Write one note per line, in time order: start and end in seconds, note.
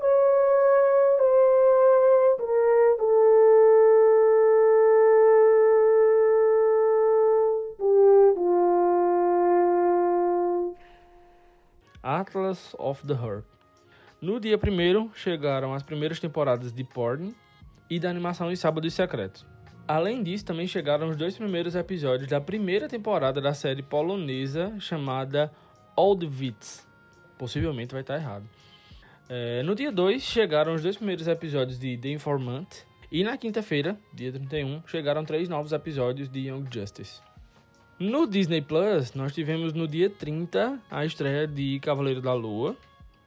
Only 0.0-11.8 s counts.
0.00 1.18 C#5
1.18 2.38 C5
2.39 2.98 A#4
2.98 7.78 A4
7.78 8.35 G4
8.35 10.75 F4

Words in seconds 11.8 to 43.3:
Atlas of the Heart. No dia 1 chegaram as primeiras temporadas de Porn e da animação de Sábados Secretos. Além disso, também chegaram os dois primeiros episódios da primeira temporada da série polonesa chamada Old Wits. Possivelmente vai estar errado. É, no dia 2 chegaram os dois primeiros episódios de The Informant. E na quinta-feira, dia 31, chegaram três novos episódios de Young Justice. No Disney Plus, nós tivemos no dia 30 a estreia de Cavaleiro da Lua,